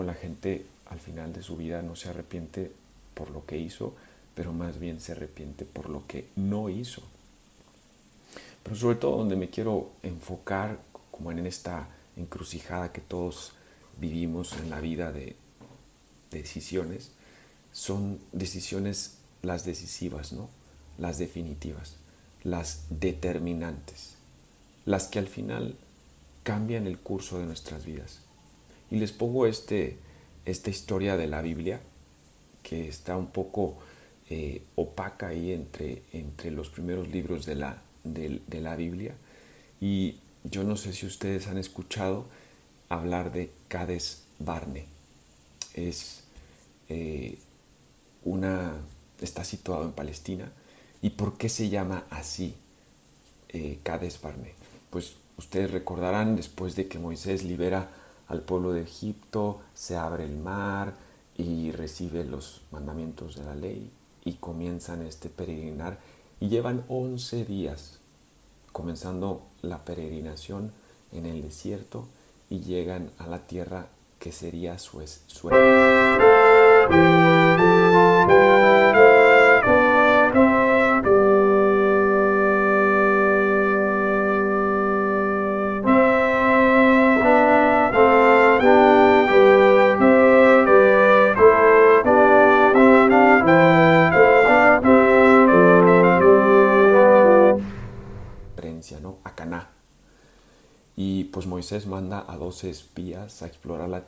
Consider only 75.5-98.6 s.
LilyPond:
<<
  \new Staff \with { instrumentName = "trumpet" } { \time 4/4 \tempo 4 = 87 e''4 f''4 g''4 a''4 | g''4 f''4 d''4 e''4 | d''1~ | d''2. e''4~ |
e''2 f''4 g''4~ | g''4 e''4 d''4 c''4 | d''4 e''8 f''8 g''4 f''4 | e''4 d''8 e''16 f''16 d''2 | }
  \new Staff \with { instrumentName = "horn" } { \time 4/4 c''2~ c''8 b'8 a'4 | b'4 c''4 g'2~ | g'1~ | g'1~ |
g'2 a'4 g'4 | b'4 c''4 b'4 a'4 | g'2 c''8 b'8 c''8 d''8 | g'4 a'4 g'4. f'8 | }
  \new Staff \with { instrumentName = "trombone" } { \time 4/4 g'4 a'4 g'4. f'8~ | f'8 e'4. d'4 c'4 | b1~ | b2. c'4~ |
c'4 d'4 c'4 d'4 | g'2. e'4 | d'4 c'8 d'8 e'4. d'8 | c'2. b4 | }
  \new Staff \with { instrumentName = "tuba" } { \time 4/4 c'4 a4 e4 f4 | g4 a4 b4 c'4 | g1~ | g2. c'4~ |
c'4 b4 a4 b4 | g4 c'4 g4 a4 | b4 c'4 e4 a8 b8 | c'4 f4 g2 | }
>>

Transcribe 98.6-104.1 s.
herencia, ¿no? A Caná. Y pues Moisés manda a 12 espías a explorar la